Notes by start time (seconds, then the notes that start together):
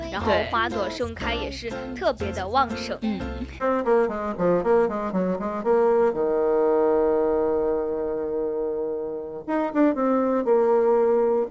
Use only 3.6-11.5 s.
3.60 C4
3.84 A#3
4.08 G#3
4.38 F3
4.63 A#3
4.88 G#3
5.12 F#3
5.39 G#3
5.63 A#3
6.13 D#3
9.47 D#4
9.73 D4
9.94 C4
10.44 A#3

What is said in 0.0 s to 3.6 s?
然后花朵盛开也是特别的旺盛。嗯，